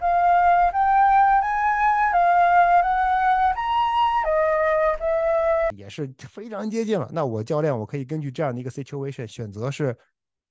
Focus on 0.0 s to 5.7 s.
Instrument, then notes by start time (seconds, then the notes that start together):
flute
0.00 F5
0.72 G5
1.41 G#5
2.13 F5
2.81 F#5
3.55 A#5
4.24 D#5
4.99 E5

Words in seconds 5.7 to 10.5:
也是非常接近了。那我教练我可以根据这样的一个 situation 选择是